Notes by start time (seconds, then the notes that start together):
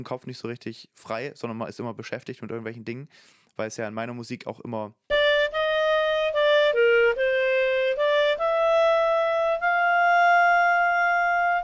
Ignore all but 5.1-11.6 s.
5.10 D5
5.52 D#5
6.33 D5
6.73 A#4
7.16 C5
7.97 D5
8.38 E5
9.60 F5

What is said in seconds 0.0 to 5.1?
den Kopf nicht so richtig frei, sondern man ist immer beschäftigt mit irgendwelchen Dingen, weil es ja in meiner Musik auch immer